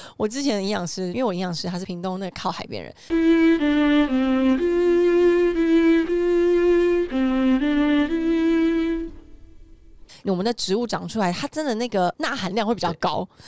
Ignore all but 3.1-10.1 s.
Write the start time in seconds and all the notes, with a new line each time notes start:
3.10 E4
3.59 D4
4.08 C4
4.58 F4
5.55 E4
6.07 F4
7.11 C4
7.60 D4
8.09 E4